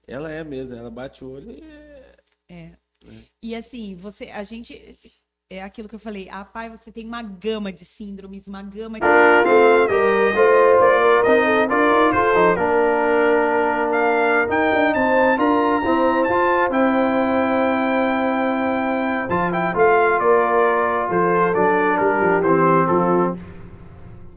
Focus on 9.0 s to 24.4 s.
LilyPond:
<<
  \new Staff \with { instrumentName = "trumpet" } { \time 4/4 \tempo 4 = 134 ais'4 f''4 dis''2 | d''4 dis''4 d''4 c''4 | ais'2. f''4~ | f''16 g''4 a''4 ais''4.~ ais''16~ |
ais''16 a''4 g''2~ g''8.~ | g''2. a''8 g''8 | f''4 d''2 c''4 | d''4 ais'4 c''4 a'4 | }
  \new Staff \with { instrumentName = "horn" } { \time 4/4 f'2 ais'4 c''4~ | c''8 ais'4 a'8 ais'4 a'4 | ais'1~ | ais'4~ ais'16 c''4 ais'4 c''8.~ |
c''1~ | c''1~ | c''4 ais'2 a'4~ | a'4 g'2 f'4 | }
  \new Staff \with { instrumentName = "trombone" } { \time 4/4 d'4 c'4 g'4 f'4~ | f'4 dis'4 f'4. dis'8 | d'1~ | d'16 dis'2 f'4 c'8.~ |
c'16 f'4 e'2~ e'8.~ | e'2. f'8 e'8 | f'1 | d'2 c'2 | }
  \new Staff \with { instrumentName = "tuba" } { \time 4/4 ais4 a4 g4 a4 | ais4 c'4 d'8 dis'8 f'8 f8 | ais1~ | ais16 dis'8 d'8 c'4 d'4 e'8.~ |
e'16 f'4 c'2~ c'8.~ | c'2. f4 | a4 ais2 f4 | fis4 g8 f8 e4 f4 | }
>>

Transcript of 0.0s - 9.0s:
ela é mesmo, ela bate o olho e é. É. E assim, você, a gente é aquilo que eu falei, ah, pai, você tem uma gama de síndromes, uma gama